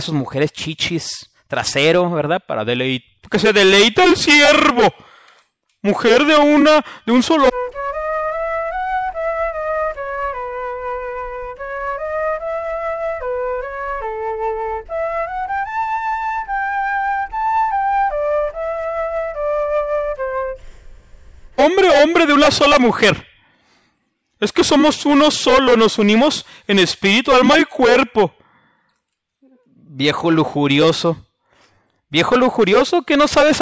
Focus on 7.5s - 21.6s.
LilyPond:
\new Staff \with { instrumentName = "flute" } { \time 4/4 \tempo 4 = 147 b'8 cis''8 dis''4 e''4 fis''4 | e''4 dis''4 cis''4 b'4~ | b'2 cis''4 dis''4 | e''2 b'4 cis''4 |
a'2 e''4 fis''8 g''8 | a''2 g''2 | a''4 g''4 d''4 e''4~ | e''4 d''2 c''4 | }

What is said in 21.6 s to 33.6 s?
hombre, hombre de una sola mujer. Es que somos uno solo, nos unimos en espíritu, alma y cuerpo. Viejo lujurioso. Viejo lujurioso, que no sabes